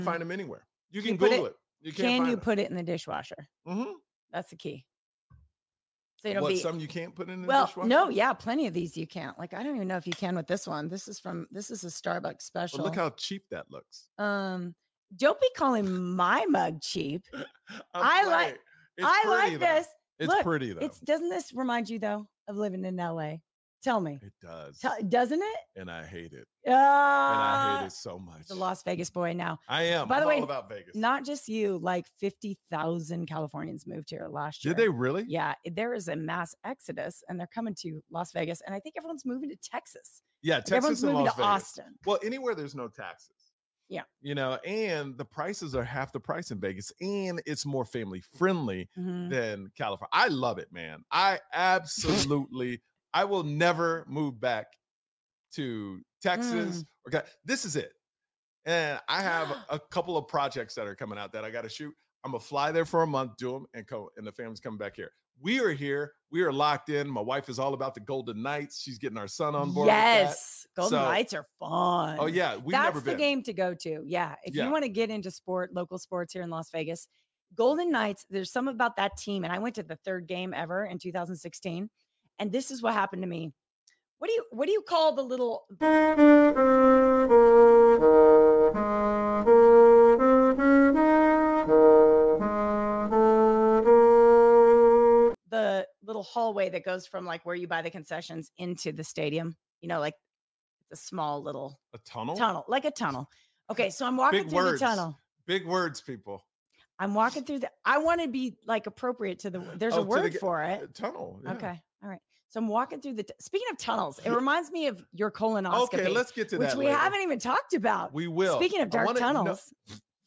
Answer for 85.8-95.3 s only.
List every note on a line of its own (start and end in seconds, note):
85.81 86.16 D#4
86.16 86.53 D4
86.55 87.28 C4
87.28 87.98 A#3
87.98 88.71 D#3
88.73 89.44 G#3
89.44 90.17 A#3
90.17 90.54 C4
90.57 90.93 C#4
90.93 91.66 D#4
91.66 92.39 D#3
92.39 93.09 G#3
93.09 93.83 A3
93.84 95.30 A#3